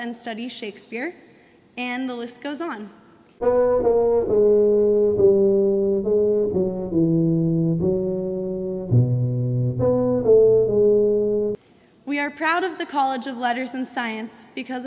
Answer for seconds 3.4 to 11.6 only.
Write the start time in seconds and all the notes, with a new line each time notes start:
3.41 B3
3.83 A#3
4.28 G#3
5.17 G3
6.04 G#3
6.53 F#3
6.91 E3
7.80 F#3
8.90 B2
9.79 B3
10.24 A3
10.67 G#3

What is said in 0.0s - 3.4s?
and study Shakespeare, and the list goes on.